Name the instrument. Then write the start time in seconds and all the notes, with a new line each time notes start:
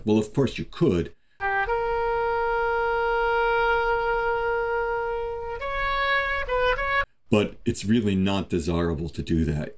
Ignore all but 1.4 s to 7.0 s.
oboe
1.40 G4
1.67 A#4
5.60 C#5
6.47 B4
6.76 C#5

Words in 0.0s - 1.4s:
Well, of course you could,